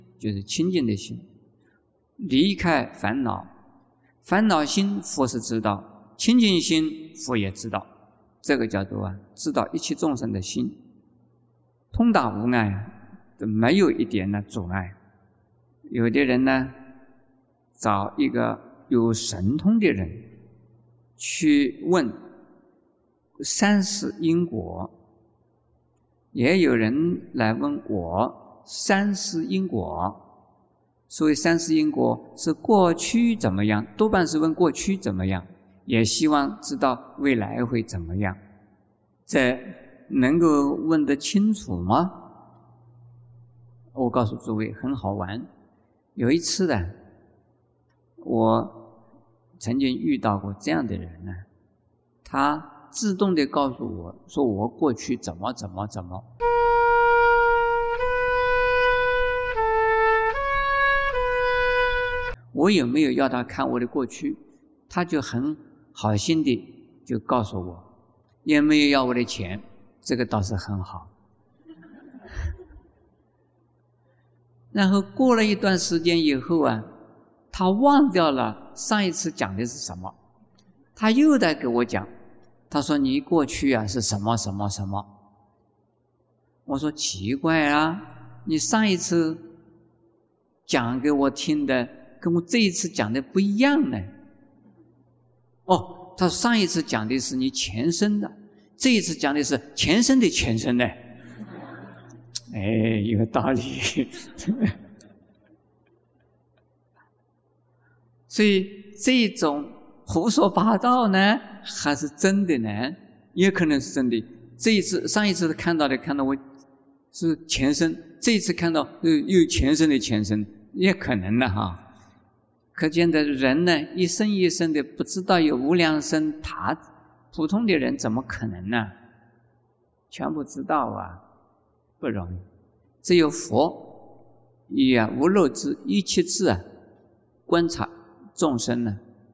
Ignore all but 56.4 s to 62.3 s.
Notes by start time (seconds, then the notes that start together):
56.40 A#4
57.98 B4
59.55 A4
60.33 C#5
61.13 B4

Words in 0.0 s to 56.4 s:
就是清净的心，离开烦恼，烦恼心佛是知道。清净心，佛也知道，这个叫做啊，知道一切众生的心，通达无碍啊，这没有一点的阻碍。有的人呢，找一个有神通的人去问三世因果，也有人来问我三世因果。所谓三世因果，是过去怎么样？多半是问过去怎么样。也希望知道未来会怎么样，这能够问得清楚吗？我告诉诸位，很好玩。有一次呢，我曾经遇到过这样的人呢，他自动的告诉我说我过去怎么怎么怎么，